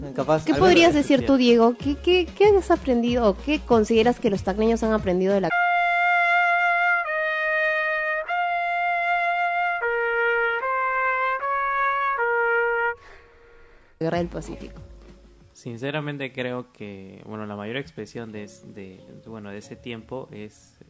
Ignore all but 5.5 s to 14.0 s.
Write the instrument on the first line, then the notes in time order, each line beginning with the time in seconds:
trumpet
5.50 F5
7.04 D#5
8.27 F5
9.81 A#4
10.61 C5
11.40 C#5
12.17 A#4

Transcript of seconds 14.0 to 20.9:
guerra del Pacífico? Sinceramente creo que, bueno, la mayor expresión de, de, bueno, de ese tiempo es